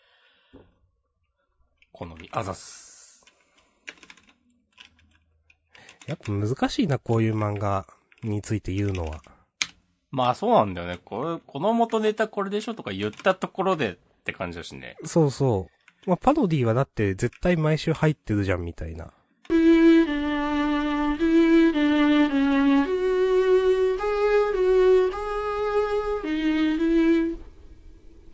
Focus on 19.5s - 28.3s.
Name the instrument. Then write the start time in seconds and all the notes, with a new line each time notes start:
viola
19.50 E4
20.06 D4
21.19 E4
21.73 D4
22.29 C#4
22.85 F#4
23.98 G#4
24.53 F#4
25.12 G#4
26.24 D#4
26.78 E4